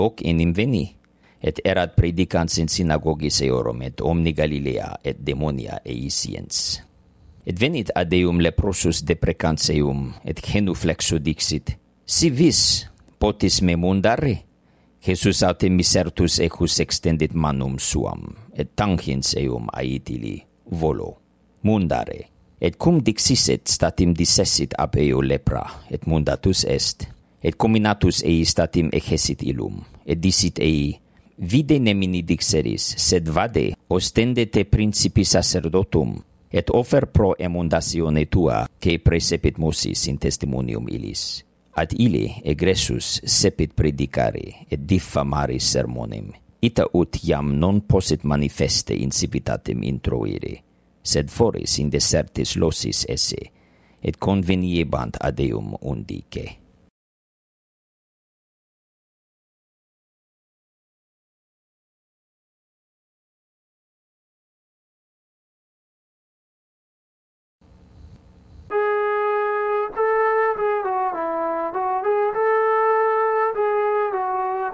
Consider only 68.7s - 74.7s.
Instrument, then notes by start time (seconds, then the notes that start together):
trombone
68.70 G#4
69.95 A4
70.56 G#4
70.84 F#4
71.13 E4
71.73 F#4
72.03 G#4
72.33 A4
73.54 G#4
74.12 F#4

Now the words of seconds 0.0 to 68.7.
hoc in inveni, et erat predicans in synagogis eorum, et omni Galilea, et demonia eisiens. Et venit ad eum leprosus deprecans eum, et genuflexu dixit, si vis potis me mundare? Jesus autem misertus ecus extendit manum suam, et tangens eum aetili volo, mundare. Et cum dixiset statim dissessit ab eo lepra, et mundatus est, et cominatus ei statim echesit illum, et dicit ei, vide nemini dixeris, sed vade, ostendete principi sacerdotum, et offer pro emundatione tua, que presepit Moses in testimonium illis ad ili egressus sepit predicari et diffamari sermonem, ita ut iam non posit manifeste incipitatem introiri, sed foris in desertis losis esse, et conveniebant ad eum undice.